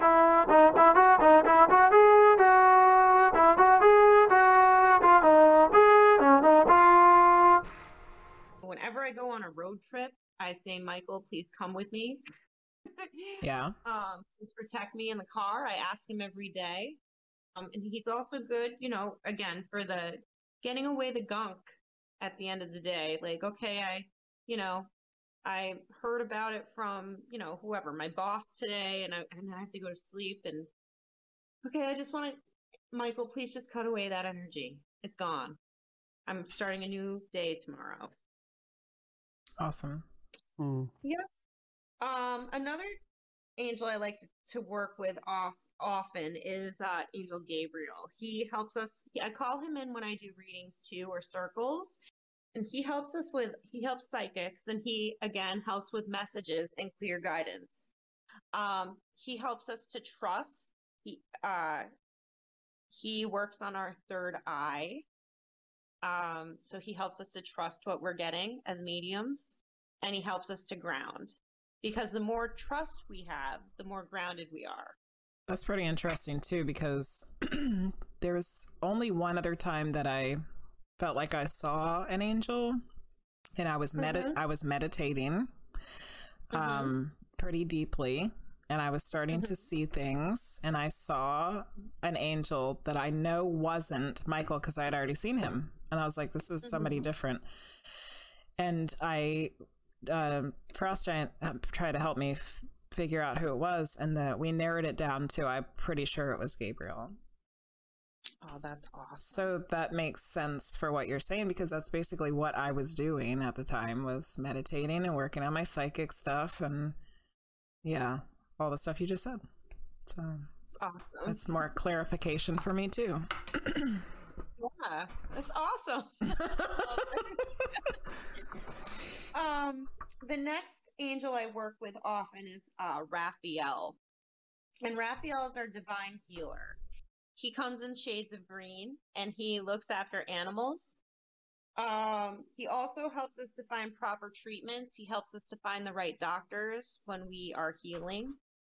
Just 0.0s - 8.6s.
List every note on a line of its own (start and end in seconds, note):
0.00 0.48 E4
0.49 0.73 D#4
0.76 0.95 E4
0.95 1.19 F#4
1.20 1.44 D#4
1.45 1.69 E4
1.69 1.91 F#4
1.91 2.38 G#4
2.38 3.33 F#4
3.34 3.57 E4
3.57 3.81 F#4
3.81 4.28 G#4
4.29 5.01 F#4
5.02 5.22 F4
5.22 5.70 D#4
5.72 6.19 G#4
6.19 6.42 C#4
6.42 6.66 D#4
6.68 7.63 F4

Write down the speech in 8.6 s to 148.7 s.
Whenever I go on a road trip, I say, Michael, please come with me. yeah. Um, please protect me in the car. I ask him every day. Um, and he's also good, you know, again, for the getting away the gunk at the end of the day. Like, okay, I, you know, I heard about it from, you know, whoever, my boss today, and I, and I have to go to sleep. And okay, I just want to, Michael, please just cut away that energy. It's gone. I'm starting a new day tomorrow. Awesome. Mm. Yeah. Um, another angel I like to, to work with off, often is uh, Angel Gabriel. He helps us. I call him in when I do readings too or circles, and he helps us with he helps psychics and he again helps with messages and clear guidance. Um he helps us to trust. He uh he works on our third eye. Um so he helps us to trust what we're getting as mediums and he helps us to ground because the more trust we have the more grounded we are. That's pretty interesting too because there's only one other time that i felt like I saw an angel and I was med- mm-hmm. I was meditating mm-hmm. um pretty deeply and I was starting mm-hmm. to see things and I saw an angel that I know wasn't Michael because I had already seen him and I was like this is somebody mm-hmm. different and I uh, Frost Giant um, tried to help me f- figure out who it was and that we narrowed it down to I'm pretty sure it was Gabriel Oh, that's awesome. So that makes sense for what you're saying because that's basically what I was doing at the time was meditating and working on my psychic stuff and yeah, all the stuff you just said. So awesome. That's more clarification for me too. yeah, that's awesome. um, the next angel I work with often is uh, Raphael, and Raphael is our divine healer he comes in shades of green and he looks after animals. Um, he also helps us to find proper treatments. He helps us to find the right doctors when we are healing.